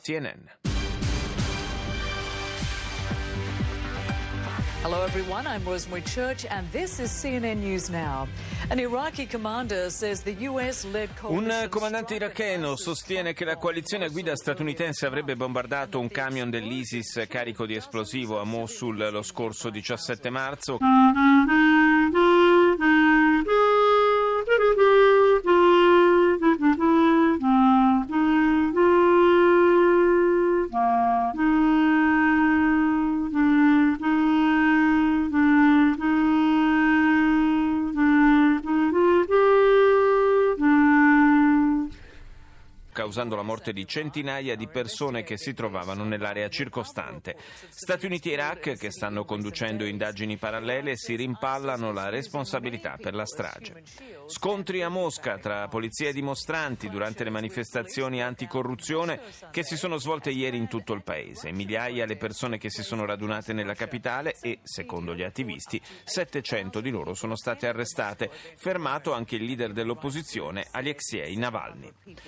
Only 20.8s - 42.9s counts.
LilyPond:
\new Staff \with { instrumentName = "clarinet" } { \time 4/4 \tempo 4 = 91 c'8 cis'8 dis'4 f'4 dis'4 | gis'4. ais'16 gis'16 g'4 f'4~ | f'8 e'16 d'16 e'4 c'4 dis'4 | f'2. ais4 |
dis'2. d'4 | dis'2 d'4 dis'4~ | dis'2 d'4 dis'8 f'8 | g'2 d'2 | }